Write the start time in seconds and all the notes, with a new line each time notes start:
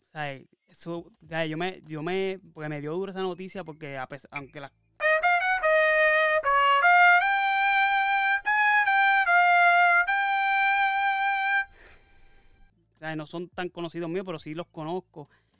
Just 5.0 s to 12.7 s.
5.00 D#5
5.22 F5
5.40 F#5
5.62 D#5
6.43 C#5
6.82 F5
7.20 G5
8.45 G#5
8.85 G5
9.26 F5
10.06 G5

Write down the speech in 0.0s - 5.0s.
sabes, eso, sabes, yo me, yo me, porque me dio duro esa noticia porque a pesar- aunque las,